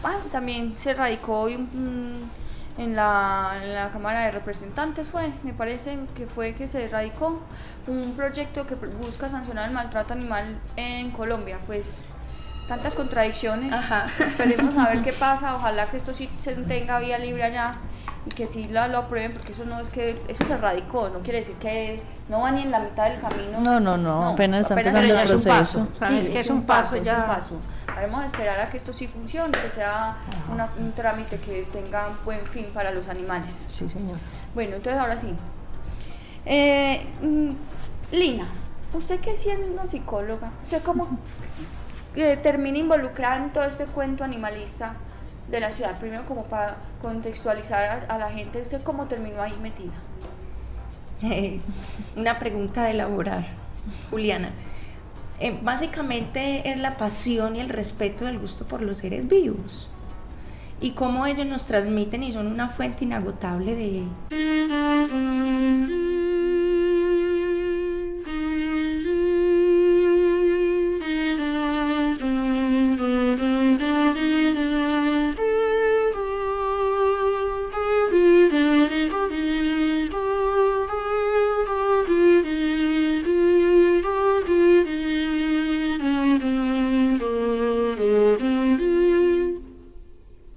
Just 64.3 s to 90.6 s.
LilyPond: \new Staff \with { instrumentName = "viola" } { \time 4/4 \tempo 4 = 76 dis'8 d'8 c'4 f'2~ | f'4 dis'4 f'2~ | f'8 dis'8 d'4 c'4 b8 c'8 | d'8 dis'8 d'4 a'4 g'4~ |
g'4 gis'8 f'8 d'8 dis'16 g'16 dis'4 | g'4 gis'4 g'8 f'8 dis'4 | f'4 g'8 f'8 dis'4. cis'8 | c'4 ais4 gis8 c'8 f'4 | }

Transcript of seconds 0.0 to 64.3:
Ah, también se radicó hoy un- un- en, la, en la Cámara de Representantes, fue, me parece que fue que se radicó un proyecto que busca sancionar el maltrato animal en Colombia. Pues tantas contradicciones. Ajá. Esperemos a ver qué pasa. Ojalá que esto sí se tenga vía libre allá y que sí lo, lo aprueben, porque eso no es que eso se radicó, no quiere decir que no va ni en la mitad del camino. No, no, no, apenas está empezando pero el es un proceso. paso. Sí, que es, un paso, es ya. un paso. Haremos esperar a que esto sí funcione, que sea una- un trámite que tenga buen fin para los animales. Sí, señor. Bueno, entonces ahora sí. Eh, mm, Lina, usted que siendo psicóloga, ¿usted cómo eh, termina involucrada en todo este cuento animalista de la ciudad? Primero como para contextualizar a, a la gente, ¿usted cómo terminó ahí metida? Eh, una pregunta de elaborar, Juliana. Eh, básicamente es la pasión y el respeto del gusto por los seres vivos y cómo ellos nos transmiten y son una fuente inagotable de,